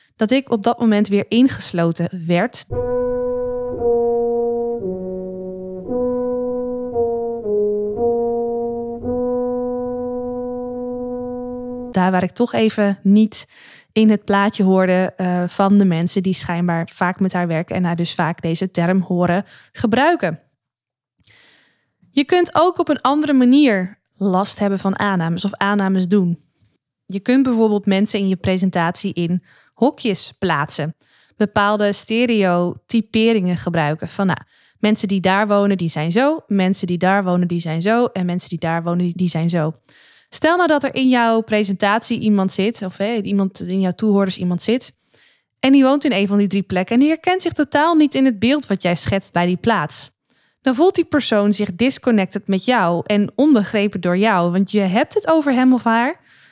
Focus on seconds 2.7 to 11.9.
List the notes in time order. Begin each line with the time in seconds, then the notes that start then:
2.71 B3
3.78 A#3
4.80 F#3
5.88 B3
6.92 A#3
7.42 G#3
7.96 A#3
9.04 B3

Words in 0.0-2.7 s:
dat ik op dat moment weer ingesloten werd.